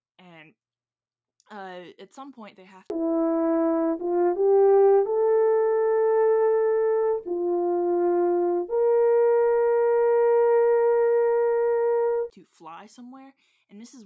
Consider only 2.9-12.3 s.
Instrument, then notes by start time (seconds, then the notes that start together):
horn
2.90 E4
3.99 F4
4.35 G4
5.05 A4
7.25 F4
8.69 A#4